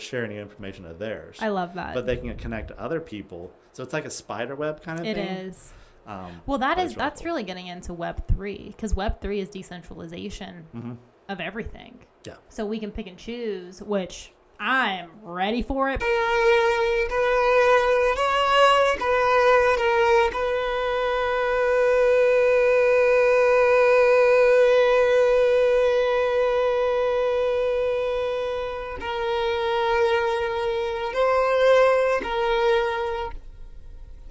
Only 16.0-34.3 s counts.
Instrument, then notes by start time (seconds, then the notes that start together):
violin
16.00 A#4
17.09 B4
18.16 C#5
19.00 B4
19.77 A#4
20.33 B4
29.00 A#4
31.13 C5
32.23 A#4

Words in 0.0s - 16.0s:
share any information of theirs I love that. but they can connect to other people so it's like a spider web kind of It thing is. um, Well, that is really that's cool. really getting into Web three because Web three is decentralization Mhm. of everything. Yeah. So we can pick and choose, which I'm ready for it.